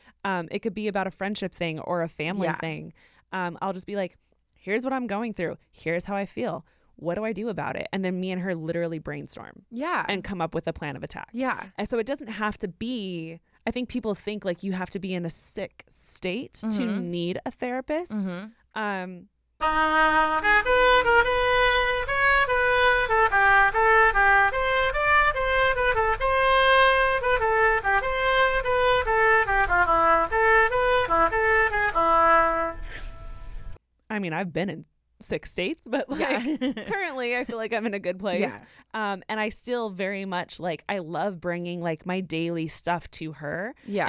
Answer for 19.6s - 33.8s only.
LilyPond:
\new Staff \with { instrumentName = "oboe" } { \time 4/4 \tempo 4 = 146 dis'2 gis'8 b'4 ais'8 | b'2 cis''4 b'4~ | b'8 a'8 g'4 a'4 g'4 | c''4 d''4 c''4 b'8 a'8 |
c''2~ c''8 b'8 a'4 | g'8 c''4. b'4 a'4 | g'8 f'8 e'4 a'4 b'4 | e'8 a'4 gis'8 e'2 | }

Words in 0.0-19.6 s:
Um it could be about a friendship thing or a family Yeah. thing. Um I'll just be like here's what I'm going through. Here's how I feel. What do I do about it? And then me and her literally brainstorm Yeah. and come up with a plan of attack. yeah. And so it doesn't have to be, I think people think like you have to be in a sick state to Mm-hmm. need a therapist. Um,